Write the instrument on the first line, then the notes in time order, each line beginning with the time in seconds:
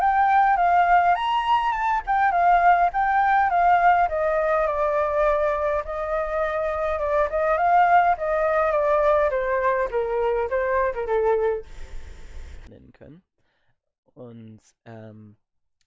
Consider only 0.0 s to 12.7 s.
flute
0.00 G5
0.56 F5
1.15 A#5
1.72 A5
2.06 G5
2.31 F5
2.93 G5
3.50 F5
4.09 D#5
4.66 D5
5.84 D#5
6.99 D5
7.29 D#5
7.57 F5
8.17 D#5
8.71 D5
9.30 C5
9.90 A#4
10.50 C5
10.94 A#4
11.06 A4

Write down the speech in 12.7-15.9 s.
nennen können. Und ähm,